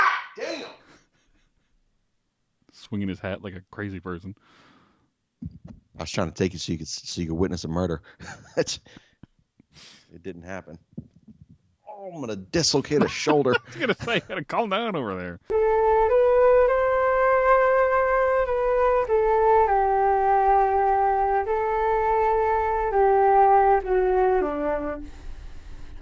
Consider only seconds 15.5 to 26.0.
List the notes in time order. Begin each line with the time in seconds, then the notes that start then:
15.50 A4
16.09 B4
16.67 C5
18.46 B4
19.08 A4
19.67 G4
21.46 A4
22.91 G4
23.83 F#4
24.41 D4